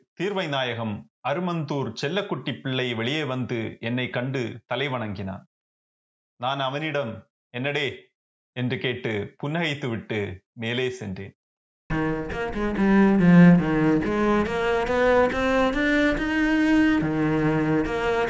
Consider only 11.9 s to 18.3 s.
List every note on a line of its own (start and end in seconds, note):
11.90 12.30 D#3
12.32 12.53 A#3
12.54 12.75 G#3
12.77 13.19 G3
13.19 13.58 F3
13.58 14.01 D#3
14.05 14.45 G#3
14.45 14.87 A#3
14.87 15.29 B3
15.32 15.73 C4
15.73 16.16 D4
16.17 17.01 D#4
17.01 17.85 D#3
17.85 18.27 A#3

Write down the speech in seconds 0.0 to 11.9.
தீர்வை நாயகம் அருமந்தூர் செல்லக்குட்டி பிள்ளை வெளியே வந்து என்னை கண்டு தலைவணங்கினான். நான் அவனிடம் என்னடே? என்று கேட்டு புன்னகைத்துவிட்டு மேலே சென்றேன்.